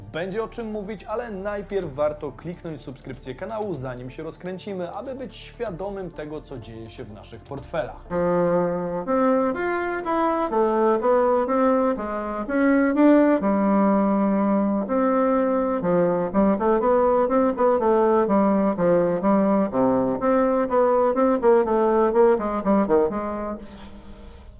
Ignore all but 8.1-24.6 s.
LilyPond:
\new Staff \with { instrumentName = "bassoon" } { \time 4/4 \tempo 4 = 124 f2 c'4 f'4 | e'4 a4 b4 c'4 | gis4 cis'4 d'4 g4~ | g2 c'2 |
f4 g8 a8 b4 c'8 b8 | a4 g4 f4 g4 | c4 c'4 b4 c'8 ais8 | a4 ais8 gis8 g8 dis8 gis4 | }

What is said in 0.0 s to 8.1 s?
Będzie o czym mówić, ale najpierw warto kliknąć subskrypcję kanału, zanim się rozkręcimy, aby być świadomym tego, co dzieje się w naszych portfelach.